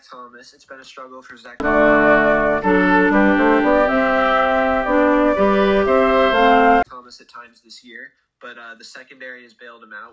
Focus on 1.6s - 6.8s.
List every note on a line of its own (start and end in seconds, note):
1.60 2.59 D3
1.60 2.61 A3
1.60 2.61 F#4
1.60 2.61 D5
2.62 3.10 F#3
2.62 3.85 D4
2.62 3.11 A4
2.62 3.12 A4
3.10 3.34 G3
3.10 5.35 G4
3.10 3.37 B4
3.37 3.62 A3
3.37 3.62 C5
3.62 3.87 B3
3.62 3.88 D5
3.85 4.84 C4
3.85 4.85 C4
3.85 4.84 E5
4.84 5.34 B3
4.84 5.35 D4
4.84 5.83 D5
5.35 5.86 G3
5.35 6.34 G4
5.35 5.84 B4
5.85 6.31 C4
5.85 6.83 C5
5.85 6.34 E5
6.31 6.81 A3
6.31 6.83 C4
6.31 6.83 F5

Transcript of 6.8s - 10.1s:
Thomas at times this year, but uh, the secondary has bailed him out.